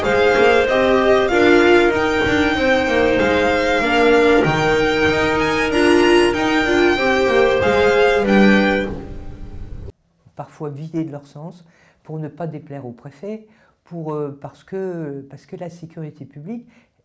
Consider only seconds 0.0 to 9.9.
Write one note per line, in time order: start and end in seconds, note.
0.00 0.35 G#3
0.00 0.63 G#4
0.00 1.29 C5
0.00 0.67 F5
0.37 0.67 A#3
0.67 1.30 C4
0.67 1.29 G4
0.67 1.28 D#5
1.28 1.88 D4
1.28 1.92 F4
1.28 2.55 A#4
1.28 1.91 F5
1.88 2.20 D#4
1.94 3.83 D#4
1.94 3.18 G5
2.27 2.56 D4
2.55 2.87 C4
2.55 3.81 C5
2.87 3.19 A#3
3.18 3.79 G#3
3.18 4.43 F5
3.79 4.43 A#3
3.79 4.46 D4
3.79 6.98 A#4
4.43 5.08 D#3
4.43 5.73 D#4
4.43 5.38 G5
5.09 5.70 D#4
5.38 5.70 G#5
5.70 6.33 D4
5.70 6.33 F4
5.70 6.33 A#5
6.33 6.65 D#4
6.33 6.66 D#4
6.33 7.59 G5
6.66 6.96 D4
6.66 6.97 F4
6.96 7.27 C4
6.96 7.61 G4
6.96 8.22 C5
7.27 7.59 A#3
7.61 8.22 G#3
7.61 8.24 G#4
7.61 8.25 F5
8.22 8.86 G3
8.22 8.88 D4
8.22 8.85 B4
8.22 8.90 G5